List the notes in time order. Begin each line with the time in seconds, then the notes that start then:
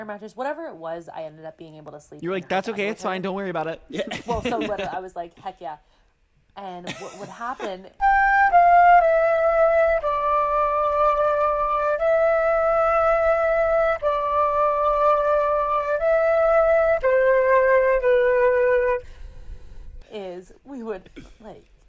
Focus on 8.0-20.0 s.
8.00 G5
8.51 F5
9.00 E5
10.02 D5
11.98 E5
14.01 D5
15.99 E5
17.02 C5
18.00 B4